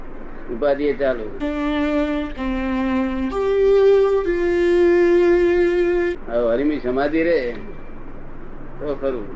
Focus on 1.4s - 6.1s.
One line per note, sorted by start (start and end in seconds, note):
1.40 2.33 D4
2.36 3.30 C4
3.30 4.25 G4
4.25 6.15 F4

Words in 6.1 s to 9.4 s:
હવે હરિમી સમાધિ રે તો ખરું.